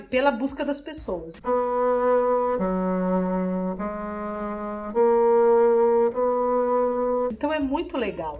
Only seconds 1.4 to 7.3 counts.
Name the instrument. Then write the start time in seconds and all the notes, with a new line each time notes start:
bassoon
1.44 B3
2.58 F#3
3.78 G#3
4.93 A#3
6.12 B3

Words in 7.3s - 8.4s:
Então é muito legal.